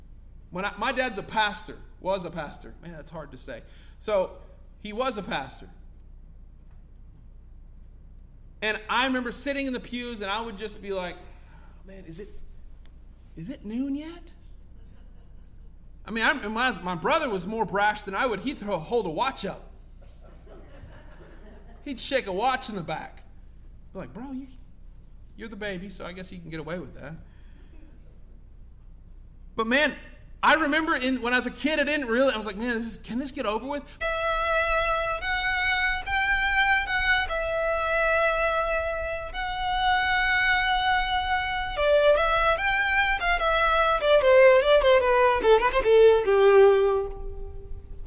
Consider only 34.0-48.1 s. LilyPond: \new Staff \with { instrumentName = "violin" } { \time 4/4 \tempo 4 = 147 e''2. fis''4~ | fis''4 g''2 fis''4 | e''1~ | e''4 fis''2.~ |
fis''2. d''4 | e''4 g''4. f''8 e''4~ | e''8 d''8 c''4 d''8 c''8 b'4 | a'8 b'16 c''16 a'4 g'2 | }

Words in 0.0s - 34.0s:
When I, my dad's a pastor, was a pastor. Man, that's hard to say. So, he was a pastor. And I remember sitting in the pews and I would just be like, oh, man, is it is it noon yet? I mean, I, my, my brother was more brash than I would. He'd throw, a hold a watch up. He'd shake a watch in the back. Be like, bro, you, you're the baby, so I guess you can get away with that. But man, I remember in, when I was a kid, I didn't really, I was like, man, this is, can this get over with?